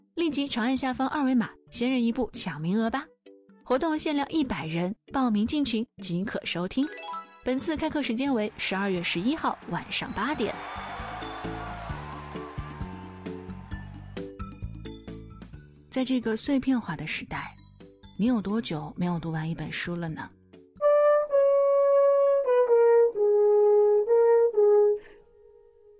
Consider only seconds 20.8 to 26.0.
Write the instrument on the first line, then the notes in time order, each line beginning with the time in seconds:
horn
20.80 D5
21.29 C#5
22.44 B4
22.67 A#4
23.15 G#4
24.07 A#4
24.53 G#4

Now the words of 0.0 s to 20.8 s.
立即长按下方二维码，先人一步抢名额吧！活动限量一百人，报名进群即可收听。本次开课时间为十二月十一号晚上八点。在这个碎片化的时代，你有多久没有读完一本书了呢？